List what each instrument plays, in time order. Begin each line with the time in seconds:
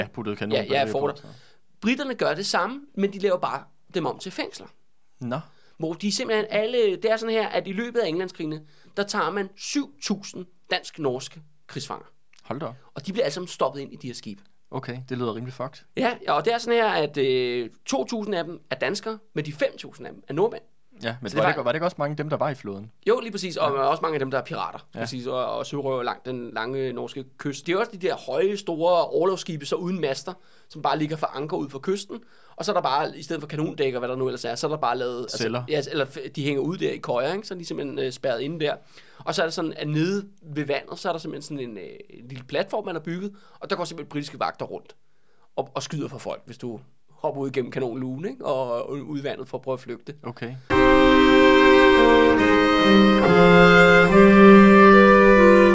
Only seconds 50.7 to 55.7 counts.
50.70 double bass C4, clarinet D#4, violin G4, oboe C5
51.95 double bass A#3
52.37 double bass G#3, violin C5, oboe D#5
52.81 double bass G3
53.22 double bass F3, clarinet G#4, oboe F5
54.07 double bass G3, clarinet G4, oboe D5
54.92 violin B4
55.35 clarinet F4